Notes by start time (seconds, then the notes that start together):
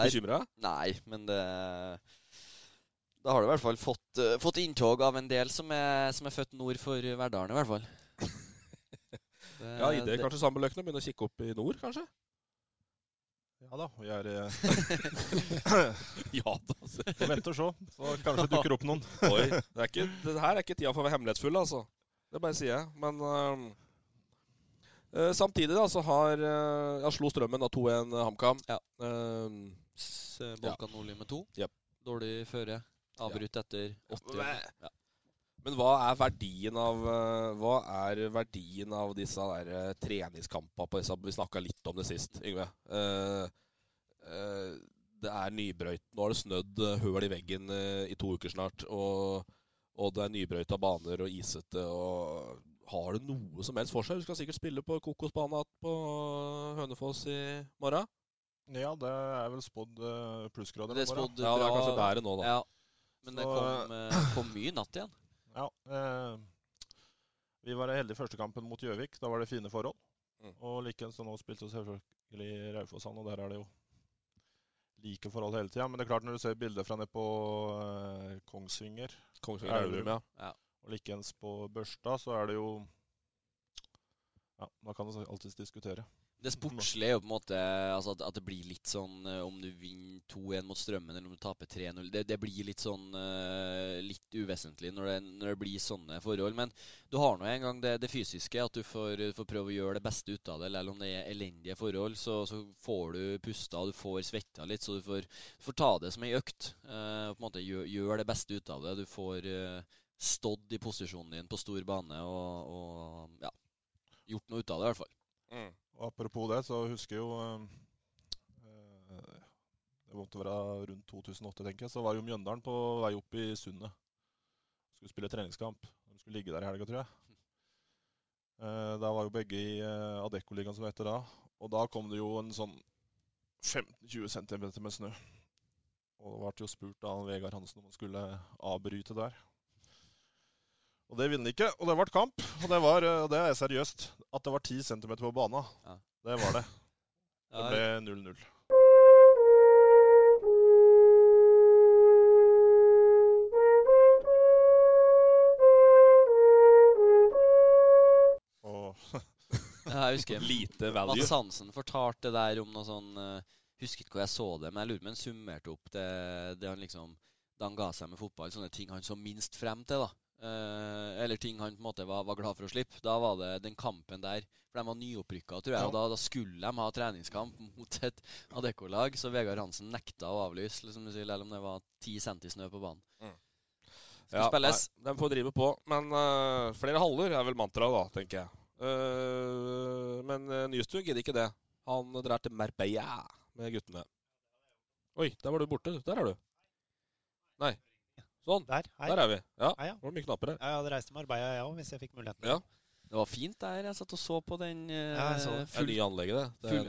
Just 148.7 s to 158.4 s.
148.70 C5
149.36 A#4
150.42 G#4
153.52 A#4
153.85 C5
154.24 C#5
155.58 C5
156.26 A#4
156.95 G#4
157.31 C#5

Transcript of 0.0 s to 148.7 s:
bekymra? Nei, men det Da har du i hvert fall fått, uh, fått inntog av en del som er, som er, født nord for Verdalen, i hvert fall. det, ja, det er kanskje sammenløkende begynne å kikke opp i nord, kanskje? Ja da, vi er eh, Ja da. Få vent og se, så kanskje dukker opp noen. Oi, det, er ikke, det her er ikke tida for å være hemmelighetsfull, altså. Det bare sier jeg. Men uh, samtidig da, så har uh, ja, slo Strømmen da 2-1 HamKam. Ja. Uh, Balkan Nordli med to. Yep. Dårlig føre. Avbrutt ja. etter 80. Ja. Men hva er verdien av Hva er verdien av disse der treningskampene på disse Vi snakka litt om det sist, Yngve. det er nybrøyt. Nå har det snødd høl i veggen i to uker snart. Og, og det er nybrøyta baner og isete og har det noe som helst for seg? Du skal sikkert spille på Kokosbanen på Hønefoss i morgen? Ja, det er vel spådd eh, plussgrader. Det er spådd ja, det er kanskje bedre nå, da. Ja, men det kom, eh, kom mye natt igjen. Ja. Eh, vi var heldige i første kampen mot Gjøvik. Da var det fine forhold. Mm. Og likeens nå spilte vi selvfølgelig Raufossand, og der er det jo like forhold hele tida. Men det er klart, når du ser bilder fra nede på eh, Kongsvinger, Kongsvinger Elverum, ja. ja. Og likeens på Børstad så er det jo Ja, man kan alltids diskutere. Det sportslige er jo på en måte altså at, at, det blir litt sånn uh, Om du vinner 2-1 mot Strømmen eller om du taper 3-0 det, det, blir litt sånn uh, litt uvesentlig når det, når det, blir sånne forhold. Men du har nå en gang det, det, fysiske, at du får, får, prøve å gjøre det beste ut av det. Eller om det er elendige forhold, så, så får du pusta og du får svetta litt. Så du får, får ta det som ei økt. Uh, på en måte gjør, gjør, det beste ut av det. Du får stått i posisjonen din på stor bane og, og ja, gjort noe ut av det, i hvert fall. Mm. Og Apropos det, så husker jeg jo øh, Det måtte være rundt 2008, tenker jeg. Så var jo Mjøndalen på vei opp i Sundet. Skulle spille treningskamp. De skulle ligge der i helga, tror jeg. Uh, da var jo begge i uh, Adecco-ligaen, som det heter da. Og da kom det jo en sånn 15-20 cm med snø. Og det ble jo spurt av Vegard Hansen om han skulle avbryte der. Og det vinner ikke, og det ble kamp. Og det, var, og det er seriøst. At det var 10 cm på banen, ja. det var det. Det ble 0-0.